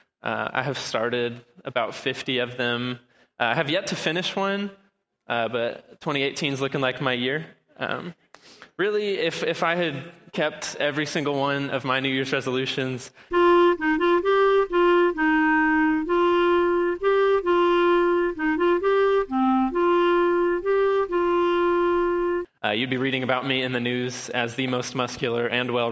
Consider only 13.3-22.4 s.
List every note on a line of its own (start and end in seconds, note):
13.31 13.77 F4
13.77 13.98 D#4
13.98 14.21 F4
14.21 14.67 G4
14.69 15.13 F4
15.13 16.05 D#4
16.05 16.97 F4
17.00 17.43 G4
17.43 18.34 F4
18.35 18.57 D#4
18.57 18.80 F4
18.80 19.26 G4
19.27 19.71 C4
19.71 20.62 F4
20.62 21.08 G4
21.09 22.45 F4